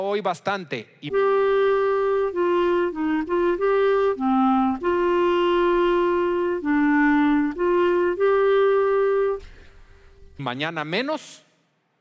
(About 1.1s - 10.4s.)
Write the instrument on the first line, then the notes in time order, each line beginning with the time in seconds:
clarinet
1.10 G4
2.32 F4
2.92 D#4
3.27 F4
3.57 G4
4.16 C4
4.81 F4
6.61 D4
7.55 F4
8.16 G4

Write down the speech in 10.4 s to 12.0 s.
mañana menos,